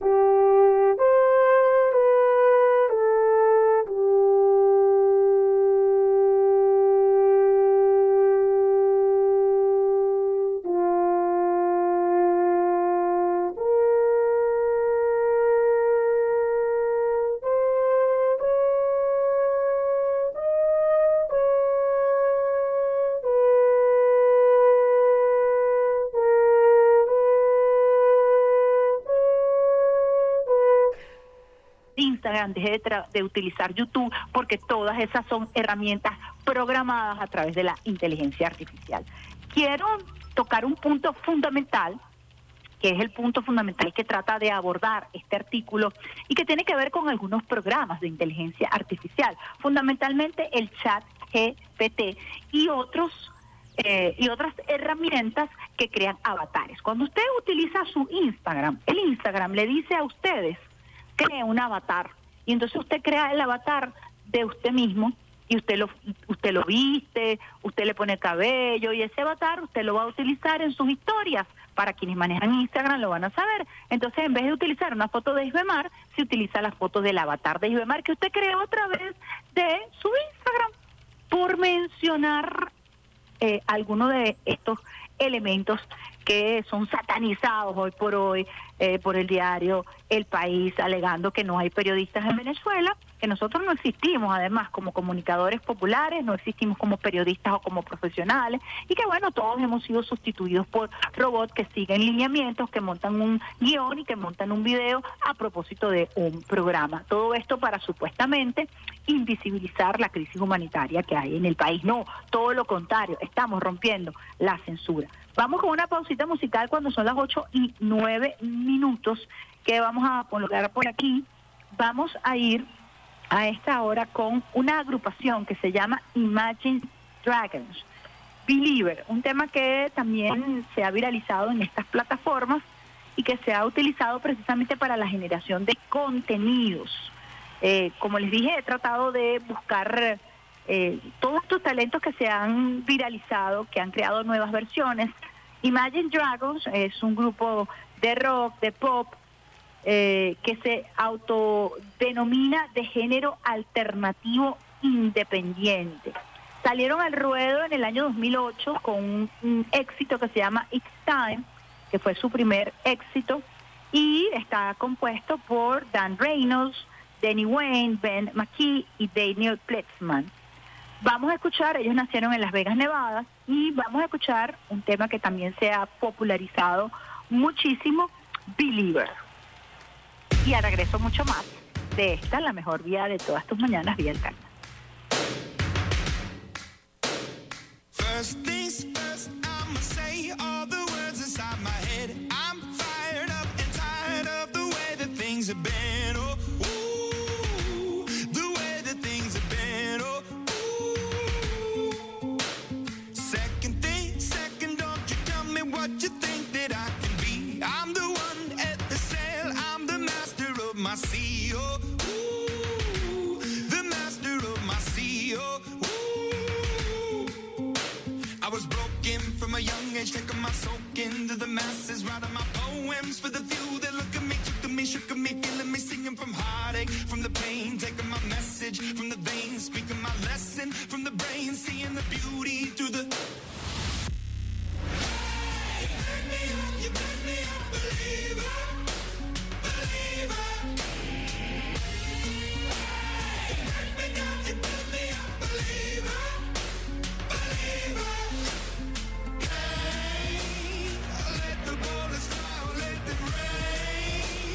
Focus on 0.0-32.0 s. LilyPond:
\new Staff \with { instrumentName = "horn" } { \time 4/4 \tempo 4 = 62 g'4 c''4 b'4 a'4 | g'1~ | g'2. f'4~ | f'2 ais'2~ |
ais'2 c''4 cis''4~ | cis''4 dis''4 cis''2 | b'2. ais'4 | b'2 cis''4. b'8 | }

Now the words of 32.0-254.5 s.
Instagram, deje de, tra- de utilizar YouTube porque todas esas son herramientas programadas a través de la inteligencia artificial. Quiero tocar un punto fundamental que es el punto fundamental que trata de abordar este artículo y que tiene que ver con algunos programas de inteligencia artificial, fundamentalmente el chat GPT y otros eh, y otras herramientas que crean avatares. Cuando usted utiliza su Instagram, el Instagram le dice a ustedes, cree un avatar y entonces usted crea el avatar de usted mismo y usted lo usted lo viste, usted le pone cabello y ese avatar usted lo va a utilizar en sus historias. Para quienes manejan Instagram lo van a saber. Entonces, en vez de utilizar una foto de Isbemar, se utiliza la foto del avatar de Isbemar que usted creó a través de su Instagram. Por mencionar eh, algunos de estos elementos que son satanizados hoy por hoy eh, por el diario El País, alegando que no hay periodistas en Venezuela, que nosotros no existimos además como comunicadores populares, no existimos como periodistas o como profesionales, y que bueno, todos hemos sido sustituidos por robots que siguen lineamientos, que montan un guion y que montan un video a propósito de un programa. Todo esto para supuestamente invisibilizar la crisis humanitaria que hay en el país. No, todo lo contrario, estamos rompiendo la censura. Vamos con una pausita musical cuando son las 8 y 9 minutos que vamos a colocar por aquí. Vamos a ir a esta hora con una agrupación que se llama Imagine Dragons. Believer, un tema que también se ha viralizado en estas plataformas y que se ha utilizado precisamente para la generación de contenidos. Eh, como les dije, he tratado de buscar eh, todos estos talentos que se han viralizado, que han creado nuevas versiones. Imagine Dragons es un grupo de rock, de pop, eh, que se autodenomina de género alternativo independiente. Salieron al ruedo en el año 2008 con un, éxito que se llama It's Time, que fue su primer éxito, y está compuesto por Dan Reynolds, Danny Wayne, Ben McKee y Daniel Pletzman. Vamos a escuchar, ellos nacieron en Las Vegas, Nevada, y vamos a escuchar un tema que también se ha popularizado muchísimo, Believer y al regreso mucho más de esta, la mejor vía de todas tus mañanas, Vía Alcalde. Taking my soak into the masses, writing my poems for the few that look at me, took to me, shook at me, feeling me, singing from heartache, from the pain, taking my message from the veins, speaking my lesson from the brain, seeing the beauty through the. You make me up, you me a believer, believer.